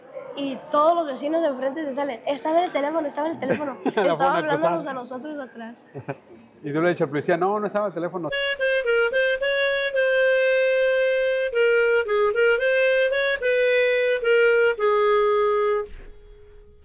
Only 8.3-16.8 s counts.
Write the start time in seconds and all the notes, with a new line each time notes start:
8.30 C#5
8.58 C5
8.84 A#4
9.11 C5
9.41 C#5
9.93 C5
11.52 A#4
12.05 G#4
12.33 A#4
12.58 C5
13.11 C#5
13.41 B4
14.21 A#4
14.77 G#4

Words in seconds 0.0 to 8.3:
y todos los vecinos de enfrente se salen. Estaba en el teléfono, estaba en el teléfono. Estaba hablándonos a nosotros de atrás. Y tú le dicho al policía, no, no estaba el teléfono.